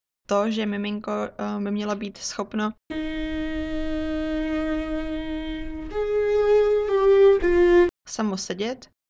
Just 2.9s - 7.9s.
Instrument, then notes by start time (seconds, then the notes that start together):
viola
2.90 D#4
5.91 G#4
6.88 G4
7.41 F4